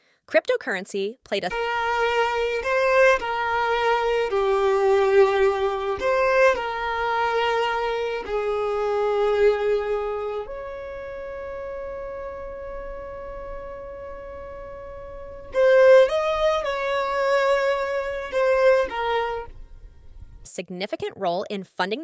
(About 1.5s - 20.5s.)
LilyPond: \new Staff \with { instrumentName = "violin" } { \time 4/4 \tempo 4 = 107 ais'2 c''4 ais'4~ | ais'4 g'2. | c''4 ais'2. | gis'1 |
cis''1~ | cis''1~ | cis''4 c''4 dis''4 cis''4~ | cis''2 c''4 ais'4 | }